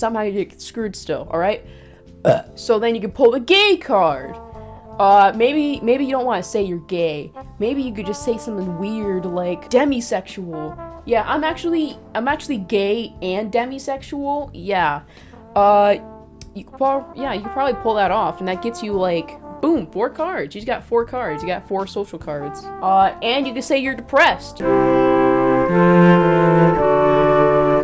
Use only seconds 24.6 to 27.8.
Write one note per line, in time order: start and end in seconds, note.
24.60 25.67 C3
24.60 25.67 E4
24.60 25.68 G4
24.60 26.75 C5
25.67 26.20 F3
25.67 26.77 F4
25.67 27.82 A4
26.20 26.74 E3
26.75 27.84 D3
26.75 27.84 F#4
26.75 27.83 D5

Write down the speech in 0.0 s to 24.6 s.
Somehow you get screwed still, alright? so then you can pull the gay card. Uh, maybe maybe you don't want to say you're gay. Maybe you could just say something weird like demisexual. Yeah, I'm actually I'm actually gay and demisexual. Yeah. Uh, you could probably yeah you could probably pull that off, and that gets you like boom four cards. You just got four cards. You got four social cards. Uh, and you could say you're depressed.